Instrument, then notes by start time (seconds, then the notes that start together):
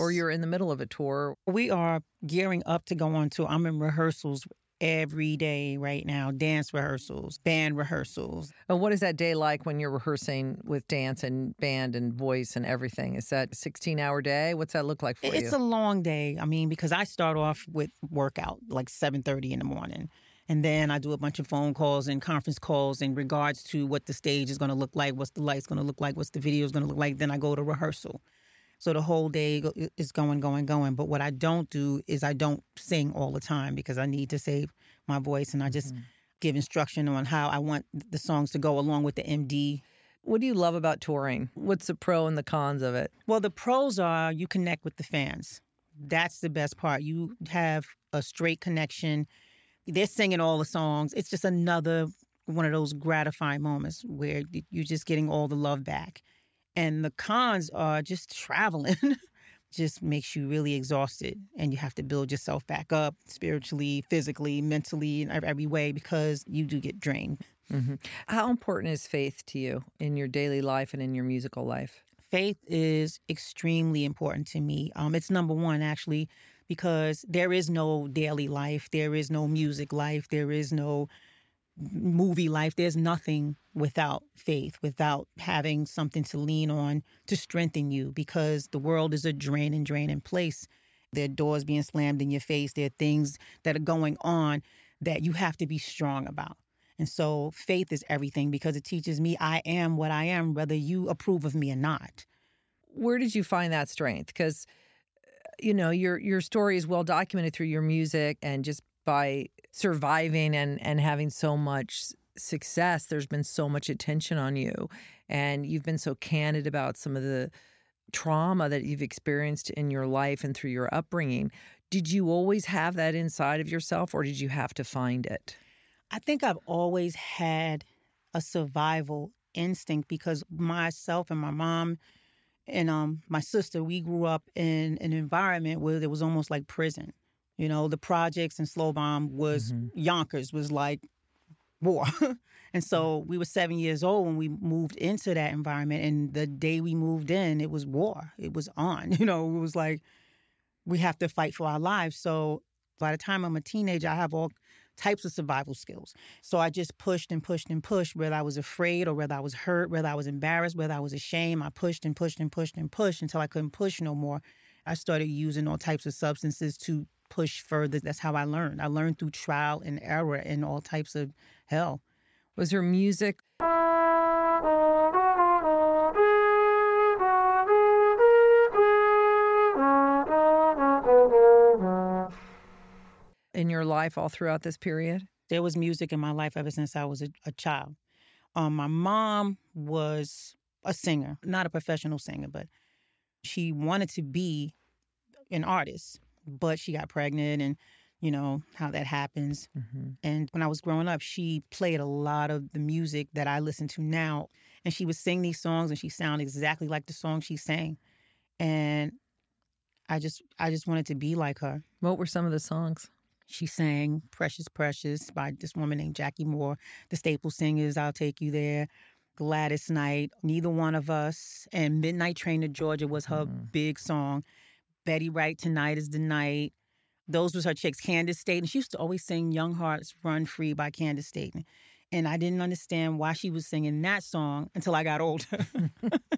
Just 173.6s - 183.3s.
trombone
173.60 E4
174.62 D#4
175.12 F#4
175.36 F4
175.62 D#4
176.15 G#4
177.19 F#4
177.67 G#4
178.18 A#4
178.74 G#4
179.75 C#4
180.26 D#4
180.76 C#4
181.04 B3
181.29 A#3
181.78 F#3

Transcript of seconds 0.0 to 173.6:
or you're in the middle of a tour. We are gearing up to go on tour. I'm in rehearsals every day right now dance rehearsals, band rehearsals. And what is that day like when you're rehearsing with dance and band and voice and everything? Is that 16 hour day? What's that look like for it's you? It's a long day. I mean, because I start off with workout like 7:30 in the morning. And then I do a bunch of phone calls and conference calls in regards to what the stage is going to look like, what's the lights going to look like, what's the video is going to look like. Then I go to rehearsal. So the whole day is going, going, going. But what I don't do is I don't sing all the time because I need to save my voice and I just mm-hmm. give instruction on how I want the songs to go along with the MD. What do you love about touring? What's the pro and the cons of it? Well, the pros are you connect with the fans. That's the best part. You have a straight connection. They're singing all the songs. It's just another one of those gratifying moments where you're just getting all the love back. And the cons are just traveling. just makes you really exhausted and you have to build yourself back up spiritually, physically, mentally, in every way because you do get drained. Mm-hmm. How important is faith to you in your daily life and in your musical life? Faith is extremely important to me. Um, it's number one, actually, because there is no daily life, there is no music life, there is no movie life, there's nothing without faith, without having something to lean on to strengthen you because the world is a drain and drain draining place. There are doors being slammed in your face. There are things that are going on that you have to be strong about. And so faith is everything because it teaches me I am what I am, whether you approve of me or not. Where did you find that strength? Because uh, you know your your story is well documented through your music and just by surviving and and having so much success there's been so much attention on you. And you've been so candid about some of the trauma that you've experienced in your life and through your upbringing. Did you always have that inside of yourself or did you have to find it? I think I've always had a survival instinct because myself and my mom and um my sister we grew up in an environment where it was almost like prison you know the projects and Schlobohm was mm-hmm. yonkers was like war and so we were seven years old when we moved into that environment and the day we moved in it was war it was on you know it was like we have to fight for our lives so by the time i'm a teenager i have all types of survival skills. So I just pushed and pushed and pushed, whether I was afraid or whether I was hurt, whether I was embarrassed, whether I was ashamed. I pushed and pushed and pushed and pushed until I couldn't push no more. I started using all types of substances to push further. That's how I learned. I learned through trial and error and all types of hell. Was there music